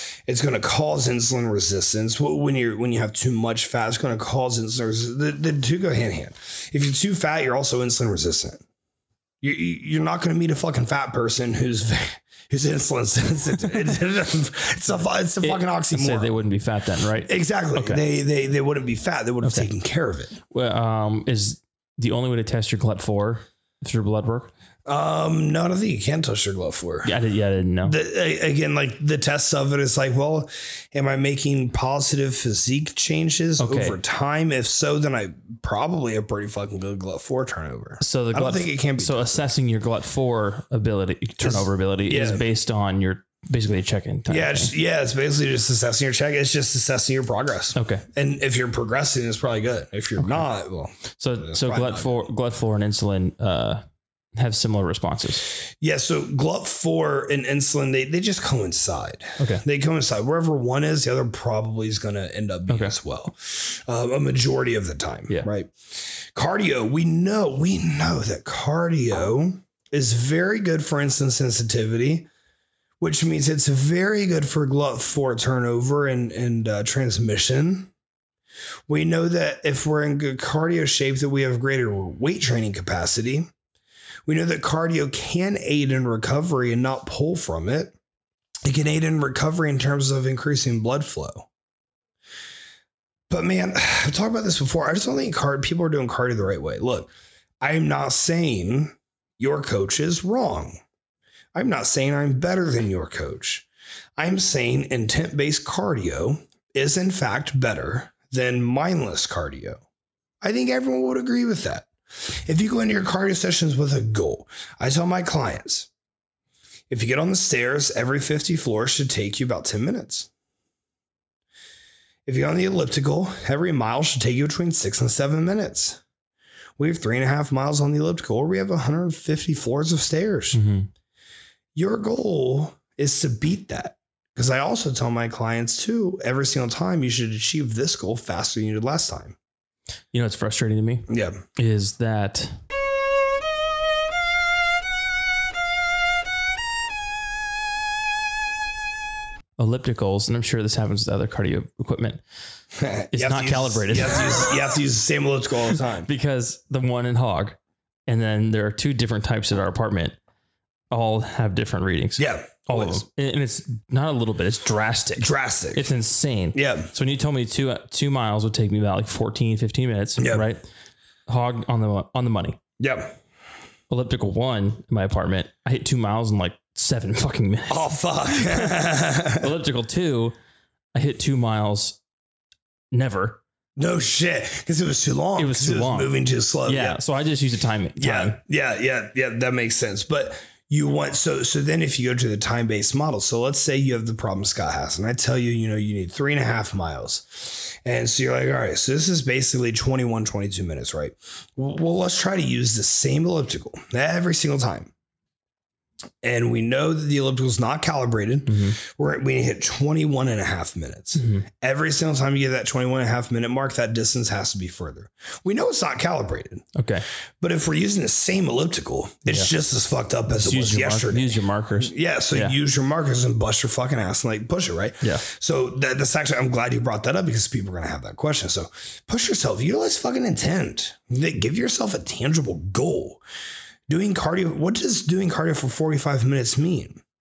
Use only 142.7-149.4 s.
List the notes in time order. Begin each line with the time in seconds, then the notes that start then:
142.70 C#5
143.41 D#5
144.11 F5
144.81 F#5
145.53 F5
146.25 F#5
146.57 A#5
146.89 G#5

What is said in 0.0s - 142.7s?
It's going to cause insulin resistance. When you're when you have too much fat, it's going to cause insulin resistance. The, the two go hand in hand. If you're too fat, you're also insulin resistant. You, you- you're not going to meet a fucking fat person who's who's insulin sensitive. it's a it's a fucking oxymoron. said they wouldn't be fat then, right? Exactly. Okay. They they they wouldn't be fat. They would have Okay. taken care of it. Well, um, is the only way to test your GLUT4 through blood work? Um, no, I don't think you can touch your GLUT4. Yeah, I, did, yeah, I didn't know. The, again, like the tests of it is like, well, am I making positive physique changes Okay. over time? If so, then I probably have pretty fucking good GLUT4 turnover. so the I don't think it can be. so assessing your GLUT4 ability, turnover ability, is based on your basically a check-in time. yeah, it's, yeah, it's basically just assessing your check. It's just assessing your progress. Okay. And if you're progressing, it's probably good. If you're not, well, So so probably GLUT4 GLUT4 and insulin uh have similar responses? Yeah, so GLUT4 and insulin, they, they just coincide. Okay. They coincide. Wherever one is, the other probably is going to end up being Okay. as well. Um, a majority of the time. Yeah. Right. Cardio, we know, we know that cardio is very good for insulin sensitivity, which means it's very good for GLUT4 turnover and, and uh, transmission. We know that if we're in good cardio shape, that we have greater weight training capacity. We know that cardio can aid in recovery and not pull from it. It can aid in recovery in terms of increasing blood flow. But man, I've talked about this before. I just don't think card people are doing cardio the right way. Look, I'm not saying your coach is wrong. I'm not saying I'm better than your coach. I'm saying intent based cardio is in fact better than mindless cardio. I think everyone would agree with that. If you go into your cardio sessions with a goal, I tell my clients if you get on the stairs, every 50 floors should take you about 10 minutes. If you're on the elliptical, every mile should take you between six and seven minutes. We have three and a half miles on the elliptical, or we have 150 floors of stairs. Mm-hmm. Your goal is to beat that. Because I also tell my clients too, every single time you should achieve this goal faster than you did last time. You know it's frustrating to me Yeah. is that